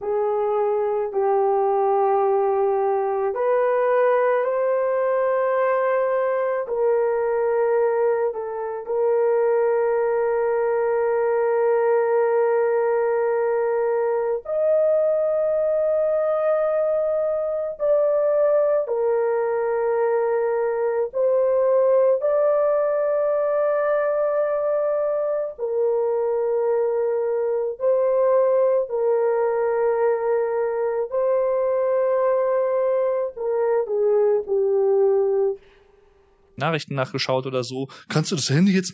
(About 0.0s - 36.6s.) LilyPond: \new Staff \with { instrumentName = "horn" } { \time 4/4 \tempo 4 = 54 gis'4 g'2 b'4 | c''2 ais'4. a'8 | ais'1~ | ais'4 dis''2. |
d''4 ais'2 c''4 | d''2. ais'4~ | ais'4 c''4 ais'2 | c''2 ais'8 gis'8 g'4 | }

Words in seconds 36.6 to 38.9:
Nachrichten nachgeschaut oder so. Kannst du das Handy jetzt